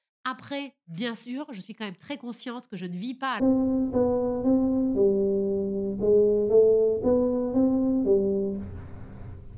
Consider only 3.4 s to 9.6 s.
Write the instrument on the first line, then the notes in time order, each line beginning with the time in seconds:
tuba
3.40 C4
3.93 B3
4.43 C4
4.95 G3
6.01 G#3
6.49 A3
7.03 B3
7.53 C4
8.05 G3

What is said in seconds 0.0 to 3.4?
Après, bien sûr, je suis quand même très consciente que je ne vis pas à